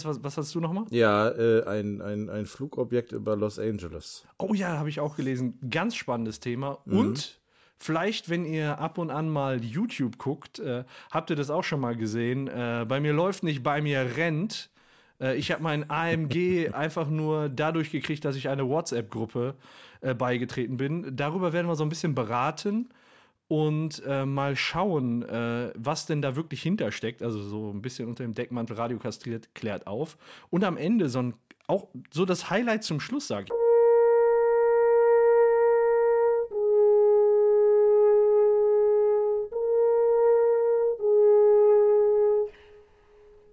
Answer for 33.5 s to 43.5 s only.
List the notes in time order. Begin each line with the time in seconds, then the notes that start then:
33.50 A#4
36.51 G#4
39.51 A#4
40.99 G#4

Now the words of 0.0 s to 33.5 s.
was, was hast du nochmal? Ja, äh, ein, ein, ein Flugobjekt über Los Angeles. Oh ja, habe ich auch gelesen. Ganz spannendes Thema. Mhm. Und Vielleicht, wenn ihr ab und an mal YouTube guckt, äh, habt ihr das auch schon mal gesehen. Äh, bei mir läuft nicht, bei mir rennt. Äh, ich habe mein AMG einfach nur dadurch gekriegt, dass ich eine WhatsApp-Gruppe äh, beigetreten bin. Darüber werden wir so ein bisschen beraten und äh, mal schauen, äh, was denn da wirklich hintersteckt. Also so ein bisschen unter dem Deckmantel Radio kastriert klärt auf. Und am Ende so ein, auch so das Highlight zum Schluss, sag